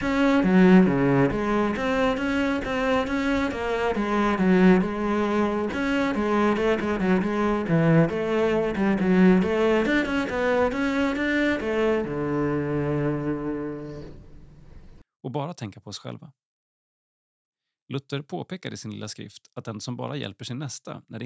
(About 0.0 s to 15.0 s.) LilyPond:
\new Staff \with { instrumentName = "cello" } { \time 4/4 \tempo 4 = 137 cis'4 fis4 cis4 gis4 | c'4 cis'4 c'4 cis'4 | ais4 gis4 fis4 gis4~ | gis4 cis'4 gis4 a8 gis8 |
fis8 gis4 e4 a4. | g8 fis4 a4 d'8 cis'8 b8~ | b8 cis'4 d'4 a4 d8~ | d1 | }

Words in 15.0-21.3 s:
och bara tänka på oss själva. Luther påpekar i sin lilla skrift att den som bara hjälper sin nästa när det